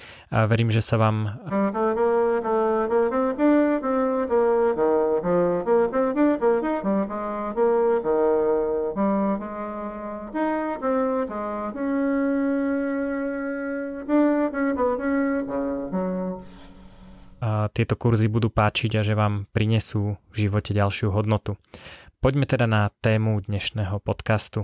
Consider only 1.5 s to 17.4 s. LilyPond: \new Staff \with { instrumentName = "bassoon" } { \time 4/4 \tempo 4 = 129 g8 a8 ais4 a4 ais8 c'8 | d'4 c'4 ais4 dis4 | f4 ais8 c'8 d'8 ais8 dis'8 g8 | gis4 ais4 dis2 |
g4 gis2 dis'4 | c'4 gis4 cis'2~ | cis'2. d'4 | cis'8 b8 cis'4 cis4 fis4 | }